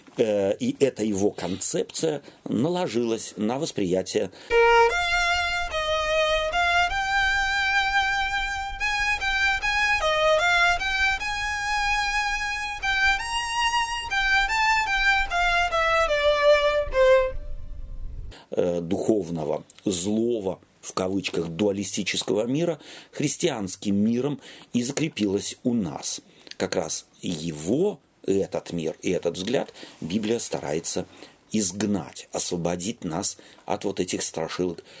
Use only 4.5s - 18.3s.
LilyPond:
\new Staff \with { instrumentName = "violin" } { \time 4/4 \tempo 4 = 150 ais'4 f''2 dis''4~ | dis''4 f''4 g''2~ | g''2~ g''8. gis''4 g''16~ | g''8. gis''4 dis''4 f''4 g''16~ |
g''8. gis''2.~ gis''16~ | gis''8. g''4 ais''2~ ais''16 | g''4 a''4 g''4 f''4 | e''4 d''2 c''4 | }